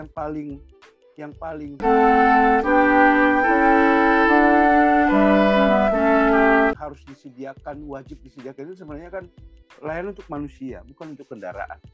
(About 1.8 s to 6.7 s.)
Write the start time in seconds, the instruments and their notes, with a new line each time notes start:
1.80 bassoon A3, clarinet C4, oboe A4, flute F#5
2.63 bassoon B3, clarinet D4, oboe G4, flute G5
3.42 bassoon C#4, clarinet E4, oboe A4
4.27 bassoon D4, flute F#5
4.68 clarinet D4
5.08 bassoon G3, oboe B4, flute E5
5.52 clarinet C#4
5.68 clarinet B3
5.90 bassoon A3, clarinet C#4, oboe A4
6.31 oboe G4